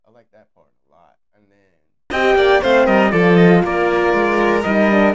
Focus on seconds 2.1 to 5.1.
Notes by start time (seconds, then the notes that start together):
2.10 C4 G4 D#5 G5
2.34 A#3 D5
2.61 A3 C4 C5 F5
2.86 G3 A#4 D#5
3.10 F3 F4 A4 D5
3.36 D#5
3.63 A#3 A#4 D5
4.13 G#3
4.62 G3 D#4 D#5
4.91 D4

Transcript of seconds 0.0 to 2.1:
I like that part a lot, and then